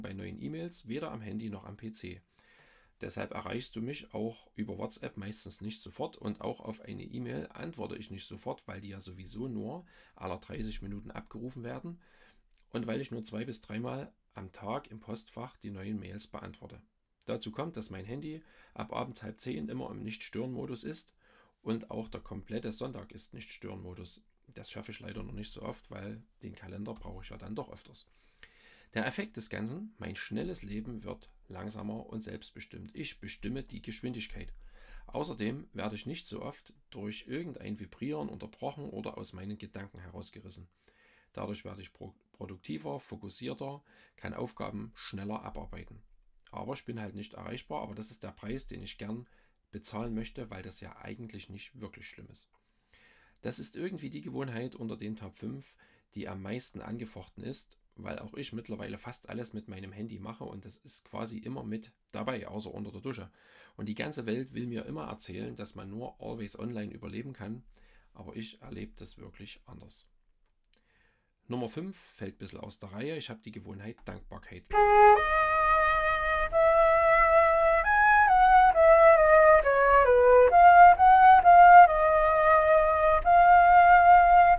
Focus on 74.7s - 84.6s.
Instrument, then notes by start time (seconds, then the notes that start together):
flute
74.73 G#4
75.15 D#5
76.51 E5
77.83 G#5
78.27 F#5
78.74 E5
79.17 D#5
79.63 C#5
80.04 B4
80.50 F5
80.97 F#5
81.43 F5
81.86 D#5
83.23 F5